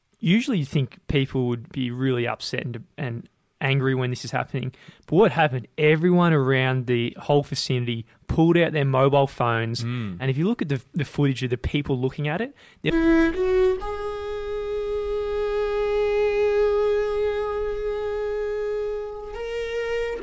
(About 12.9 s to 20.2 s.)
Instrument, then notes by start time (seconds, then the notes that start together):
viola
12.90 E4
13.34 F#4
13.80 G#4
19.34 A#4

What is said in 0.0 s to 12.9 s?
usually, you think people would be really upset and, and angry when this is happening. But what happened? Everyone around the whole vicinity pulled out their mobile phones, Mm. and if you look at the, the footage of the people looking at it, there